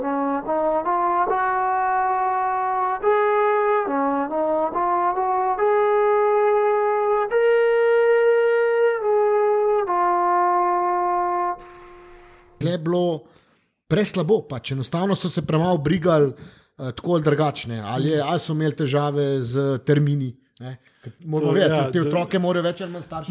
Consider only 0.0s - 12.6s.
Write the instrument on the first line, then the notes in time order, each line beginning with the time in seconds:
trombone
0.00 C#4
0.46 D#4
0.84 F4
1.29 F#4
3.02 G#4
3.86 C#4
4.29 D#4
4.73 F4
5.15 F#4
5.57 G#4
7.30 A#4
9.01 G#4
9.86 F4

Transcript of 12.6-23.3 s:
tle bilo preslabo, pač enostavno so se premalo brigali uh, tako ali drugačne, ali, ali so imeli težave z termini. Moramo vedeti, ja, ja, te otroke morajo več ali manj starši.